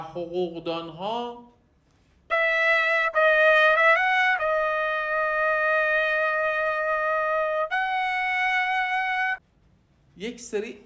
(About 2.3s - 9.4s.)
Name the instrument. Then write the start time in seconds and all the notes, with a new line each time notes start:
trumpet
2.30 E5
3.14 D#5
3.76 E5
3.96 F#5
4.39 D#5
7.70 F#5